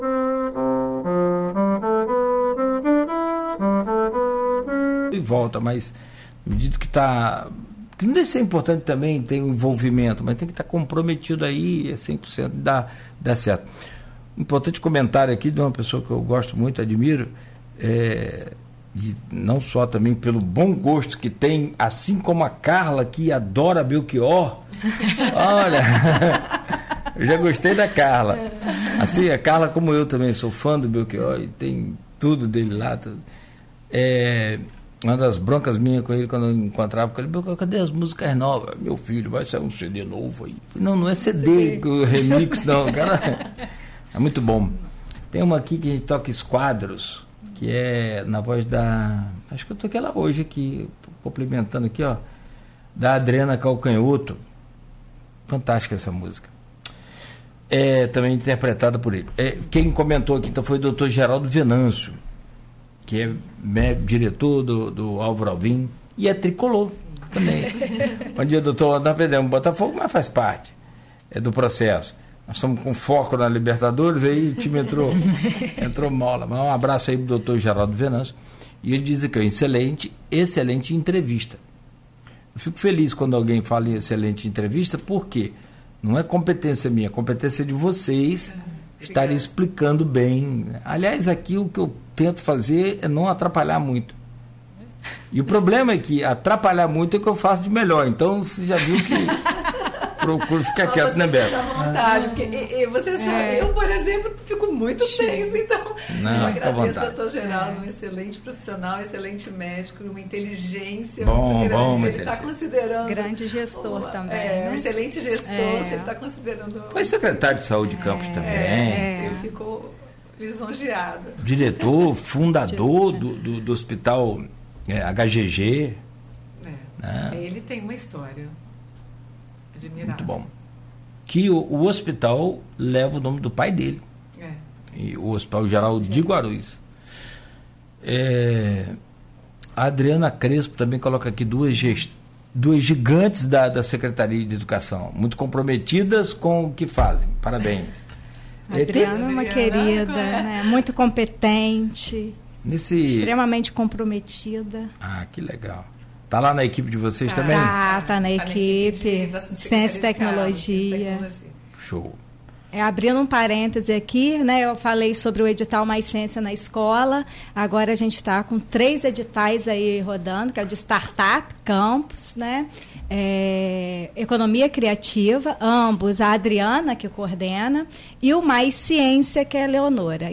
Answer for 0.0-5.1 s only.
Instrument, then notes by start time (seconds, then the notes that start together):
bassoon
0.00 C4
0.52 C3
1.03 F3
1.53 G3
1.80 A3
2.06 B3
2.55 C4
2.83 D4
3.07 E4
3.58 G3
3.85 A3
4.11 B3
4.66 C#4